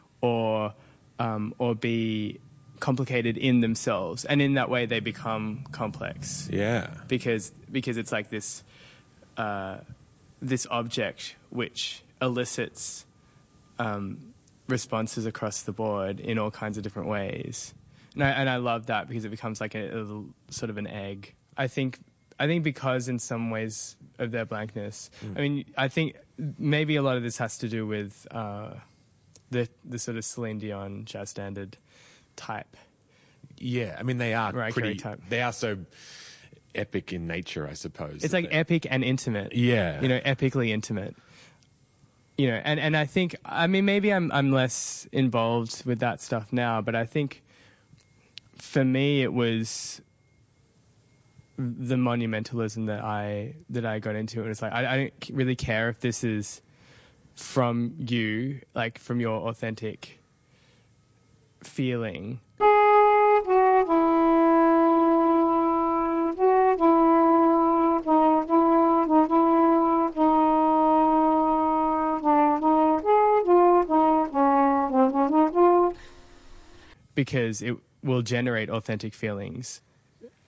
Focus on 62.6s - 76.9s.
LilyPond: \new Staff \with { instrumentName = "saxophone" } { \time 4/4 \tempo 4 = 144 gis'2 fis'4 e'4~ | e'1~ | e'4 fis'4 e'2~ | e'4 dis'4 e'4. dis'8 |
e'2 dis'2~ | dis'2. d'4 | dis'4 gis'4 f'4 dis'4 | cis'4. c'8 cis'8 dis'8 f'4 | }